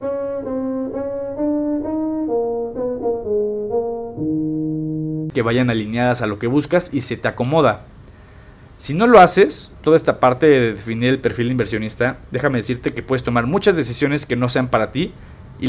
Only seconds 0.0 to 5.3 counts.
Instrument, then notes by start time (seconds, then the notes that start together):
tuba
0.01 C#4
0.44 C4
0.93 C#4
1.36 D4
1.84 D#4
2.28 A#3
2.75 B3
3.02 A#3
3.24 G#3
3.69 A#3
4.17 D#3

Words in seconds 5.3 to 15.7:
que vayan alineadas a lo que buscas y se te acomoda. Si no lo haces, toda esta parte de definir el perfil inversionista, déjame decirte que puedes tomar muchas decisiones que no sean para ti y